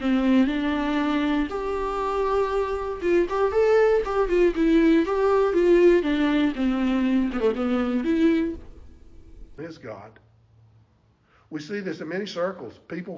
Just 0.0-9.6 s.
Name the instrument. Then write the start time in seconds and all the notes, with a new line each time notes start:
viola
0.00 C4
0.47 D4
1.49 G4
3.01 F4
3.29 G4
3.51 A4
4.05 G4
4.28 F4
4.55 E4
5.05 G4
5.53 F4
6.02 D4
6.55 C4
7.32 B3
7.40 A3
7.55 B3
8.04 E4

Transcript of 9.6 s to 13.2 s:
his God. We see this in many circles, people